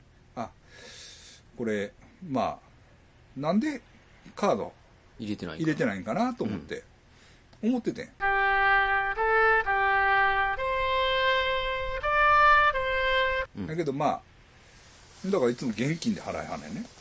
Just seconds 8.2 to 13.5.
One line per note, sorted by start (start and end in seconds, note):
8.20 9.15 G4
9.16 9.64 A4
9.65 10.57 G4
10.57 12.00 C5
12.02 12.73 D5
12.73 13.44 C5